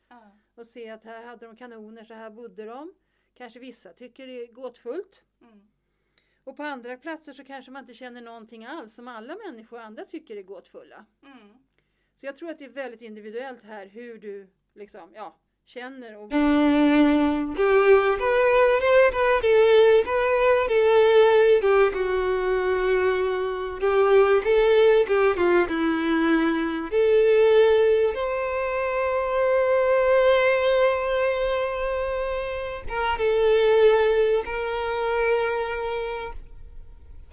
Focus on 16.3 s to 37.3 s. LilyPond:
\new Staff \with { instrumentName = "violin" } { \time 4/4 \tempo 4 = 96 d'2 g'4 b'4 | c''8 b'8 a'4 b'4 a'4~ | a'8 g'8 fis'2. | g'4 a'4 g'8 f'8 e'4~ |
e'4 a'2 c''4~ | c''1~ | c''2~ c''8 ais'8 a'4~ | a'4 ais'2. | }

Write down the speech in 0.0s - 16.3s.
Ja. Och se att här hade de kanoner, så här bodde de. Kanske vissa tycker det är gåtfullt. Mm. Och på andra platser så kanske man inte känner någonting alls som alla människor andra tycker är gåtfulla. Mm. Så jag tror att det är väldigt individuellt här hur du liksom, ja, känner och